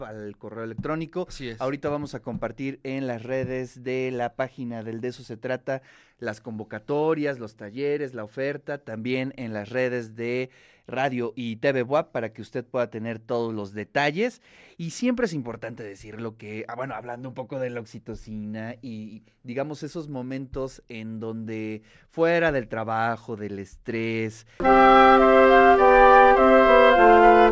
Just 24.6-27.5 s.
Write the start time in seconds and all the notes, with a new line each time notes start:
24.60 C4 G4 E5 G5
25.17 C5 E5
25.48 F5
25.77 B3 D5 G5
26.34 C4 C5 E5
26.66 B3
26.90 F4 F5
26.97 A3
27.22 B4